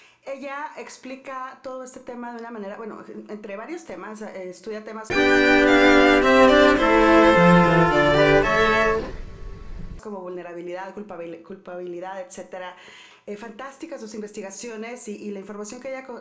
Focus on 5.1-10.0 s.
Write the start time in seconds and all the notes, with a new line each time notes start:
5.10 B3 D4 G4 G5
5.66 F5
6.21 C4 E5
6.47 D4 D5
6.77 A3 E4 A4 C5
7.34 F3 F4
7.66 E3
7.89 D3 D5
8.14 G4 B4
8.42 A3 A4 C#5 E5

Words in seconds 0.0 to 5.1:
ella explica todo este tema de una manera, bueno, entre varios temas, eh, estudia temas